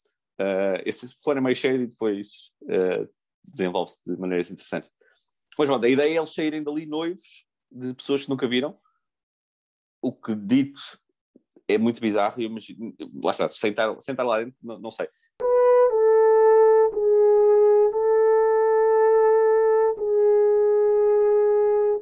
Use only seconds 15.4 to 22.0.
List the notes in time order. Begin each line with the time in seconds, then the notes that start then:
15.40 B4
15.89 A4
16.93 G#4
17.92 A4
19.97 G#4